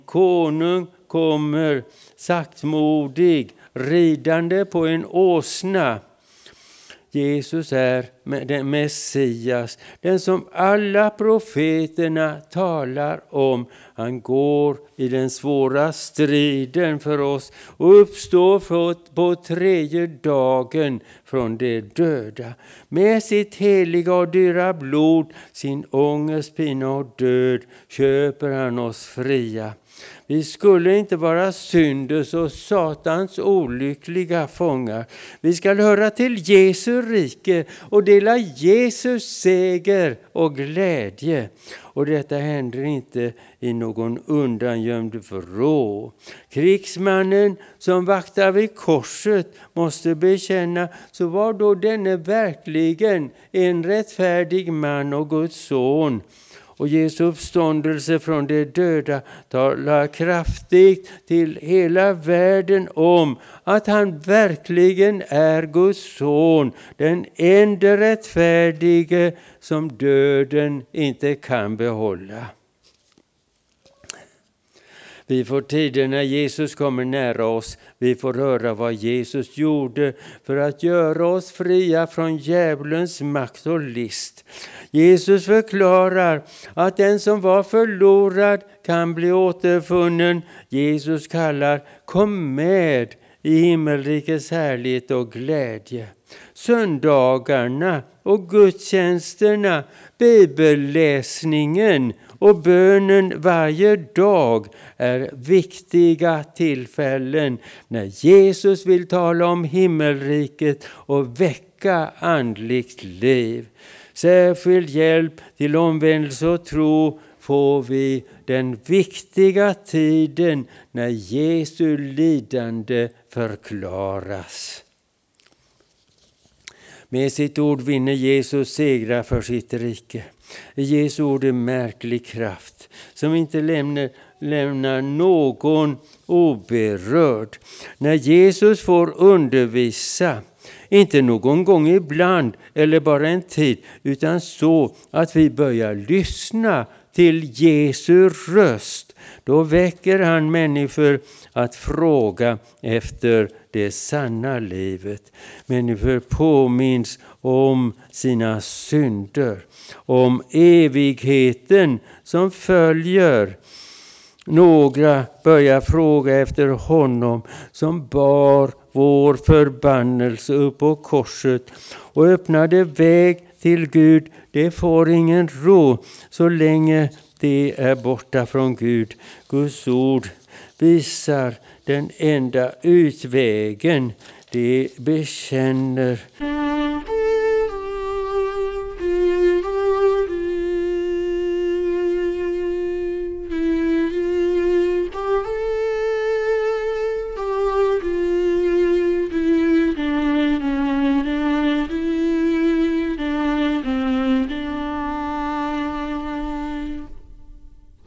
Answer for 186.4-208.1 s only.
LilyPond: \new Staff \with { instrumentName = "viola" } { \time 4/4 \tempo 4 = 93 d'4 a'4 g'2 | f'4 g'4 f'2~ | f'2. e'4 | f'4. g'8 a'2~ |
a'4 g'4 f'2 | e'4 d'4 cis'4 d'4 | e'2 d'4 c'4 | d'1 | }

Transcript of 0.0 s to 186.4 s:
konung kommer saktmodig ridande på en åsna. Jesus är den Messias, den som alla profeterna talar om. Han går i den svåra striden för oss och uppstår på tredje dagen från de döda. Med sitt heliga och dyra blod, sin ångest, pina och död köper han oss fria. Vi skulle inte vara syndens och Satans olyckliga fångar. Vi skall höra till Jesu rike och dela Jesus seger och glädje. Och detta händer inte i någon undangömd vrå. Krigsmannen som vaktar vid korset måste bekänna, så var då denne verkligen en rättfärdig man och Guds son och Jesu uppståndelse från de döda talar kraftigt till hela världen om att han verkligen är Guds son, den enda rättfärdige som döden inte kan behålla. Vi får tider när Jesus kommer nära oss. Vi får höra vad Jesus gjorde för att göra oss fria från djävulens makt och list. Jesus förklarar att den som var förlorad kan bli återfunnen. Jesus kallar Kom med i himmelrikets härlighet och glädje. Söndagarna och gudstjänsterna, bibelläsningen och bönen varje dag är viktiga tillfällen när Jesus vill tala om himmelriket och väcka andligt liv. Särskild hjälp till omvändelse och tro får vi den viktiga tiden när Jesu lidande förklaras. Med sitt ord vinner Jesus segrar för sitt rike. Jesu ord är märklig kraft som inte lämnar, lämnar någon oberörd. När Jesus får undervisa, inte någon gång ibland eller bara en tid, utan så att vi börjar lyssna till Jesu röst. Då väcker han människor att fråga efter det sanna livet. Människor påminns om sina synder, om evigheten som följer. Några börjar fråga efter honom som bar vår förbannelse upp på korset och öppnade väg till Gud. Det får ingen ro så länge det är borta från Gud. Guds ord visar den enda utvägen. De bekänner